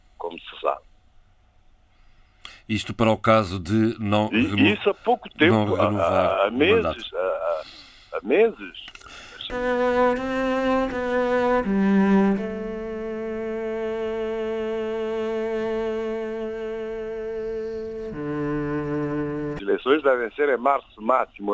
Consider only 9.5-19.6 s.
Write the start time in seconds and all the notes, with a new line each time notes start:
9.50 B3
10.16 C4
10.91 B3
11.64 G3
12.37 A3
18.12 D3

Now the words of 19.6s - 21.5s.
eleições devem ser em março, máximo